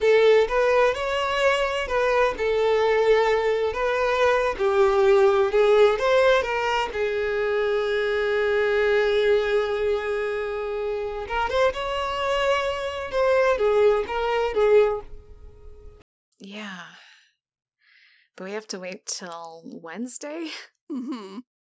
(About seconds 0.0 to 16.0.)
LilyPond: \new Staff \with { instrumentName = "violin" } { \time 4/4 \tempo 4 = 128 a'4 b'4 cis''2 | b'4 a'2. | b'4.~ b'16 g'2 gis'16~ | gis'8. c''4 ais'4 gis'4~ gis'16~ |
gis'1~ | gis'1 | ais'8 c''8 cis''2. | c''4 gis'4 ais'4 gis'4 | }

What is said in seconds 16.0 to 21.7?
Yeah. But we have to wait till Wednesday? hmm